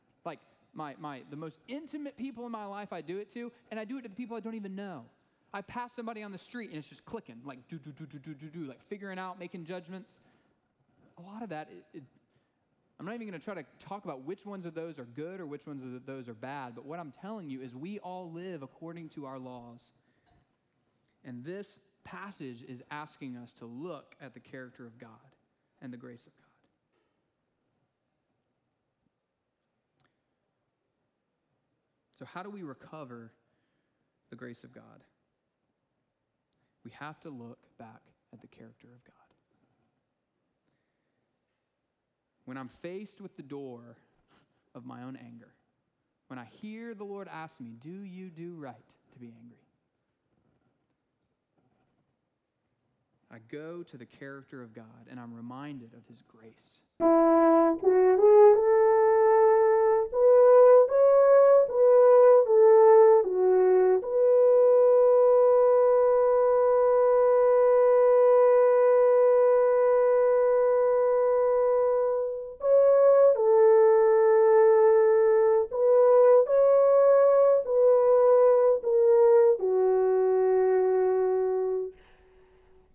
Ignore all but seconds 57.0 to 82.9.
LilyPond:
\new Staff \with { instrumentName = "horn" } { \time 4/4 \tempo 4 = 77 e'4 fis'8 gis'8 a'2 | b'4 cis''4 b'4 a'4 | fis'4 b'2.~ | b'1~ |
b'1 | cis''4 a'2. | b'4 cis''4. b'4. | ais'4 fis'2. | }